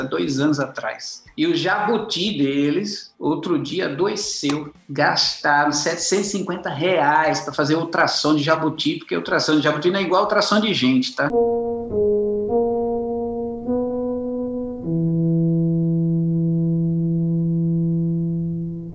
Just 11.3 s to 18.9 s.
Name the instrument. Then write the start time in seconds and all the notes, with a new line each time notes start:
tuba
11.30 A#3
11.90 G#3
12.48 A#3
13.66 B3
14.83 E3